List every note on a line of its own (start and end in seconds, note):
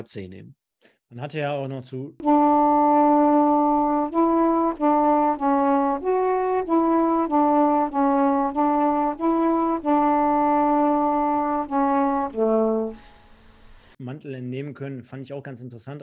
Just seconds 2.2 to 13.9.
2.20 4.09 D4
4.09 4.73 E4
4.76 5.36 D4
5.36 5.99 C#4
6.00 6.63 F#4
6.64 7.27 E4
7.27 7.89 D4
7.89 8.52 C#4
8.52 9.15 D4
9.16 9.79 E4
9.80 11.66 D4
11.66 12.29 C#4
12.30 12.93 A3